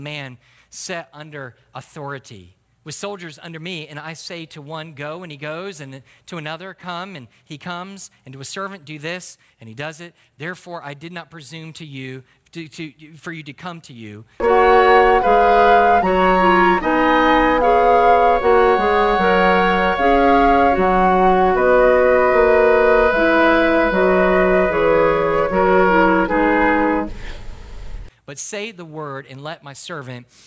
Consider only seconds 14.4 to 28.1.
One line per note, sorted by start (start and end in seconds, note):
14.40 15.19 A#3
14.40 15.22 F#4
14.40 15.21 C#5
14.46 15.23 F#5
15.21 16.01 G#3
15.21 16.01 G#4
15.21 16.00 B4
15.21 16.01 F5
16.01 16.80 F#3
16.01 16.39 F#4
16.01 16.81 C#5
16.01 16.80 A#5
16.39 16.78 F4
16.80 18.40 B3
16.80 17.59 D#4
16.80 17.60 D#5
16.80 17.60 G#5
17.60 18.40 G#4
17.60 21.54 C#5
17.60 18.39 F5
18.40 18.77 A#3
18.40 18.78 F#4
18.40 19.97 F#5
18.77 19.16 G#3
18.77 19.17 G#4
19.17 19.96 F#3
19.17 19.97 A#4
19.97 20.77 C#4
19.97 20.71 G#4
19.97 20.76 F5
20.71 21.54 F#3
20.71 23.08 F#4
20.71 21.56 F#5
21.54 22.32 B3
21.54 25.49 B4
21.54 23.12 D#5
22.32 23.11 A#3
23.12 23.91 G#3
23.12 23.91 E4
23.12 23.90 E5
23.91 24.69 F#3
23.91 24.68 F#4
23.91 24.72 D#5
24.68 25.48 E3
24.68 25.47 G#4
24.68 26.27 C#5
25.49 26.29 F#3
25.49 25.89 F#4
25.49 26.28 A#4
25.89 26.27 E4
26.27 27.08 G#3
26.27 27.06 D#4
26.27 27.07 G#4
26.27 27.06 B4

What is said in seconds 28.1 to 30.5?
but say the word, and let my servant